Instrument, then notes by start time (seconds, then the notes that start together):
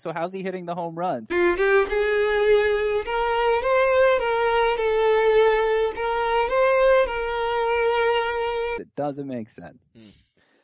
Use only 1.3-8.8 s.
violin
1.30 F4
1.57 G4
1.89 G#4
3.05 A#4
3.62 C5
4.19 A#4
4.77 A4
5.95 A#4
6.49 C5
7.06 A#4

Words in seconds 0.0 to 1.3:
So how's he hitting the home runs?